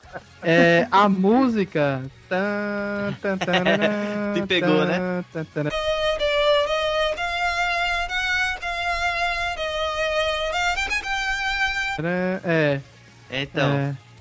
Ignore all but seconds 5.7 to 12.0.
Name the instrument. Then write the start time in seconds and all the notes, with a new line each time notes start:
violin
5.70 D#5
6.19 D5
6.66 D#5
7.16 F5
8.08 F#5
8.61 F5
9.56 D#5
10.52 F5
10.76 G5
10.89 G#5
11.03 G5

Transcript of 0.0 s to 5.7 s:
é, a música. tan, tan, tararã, Te pegou, né?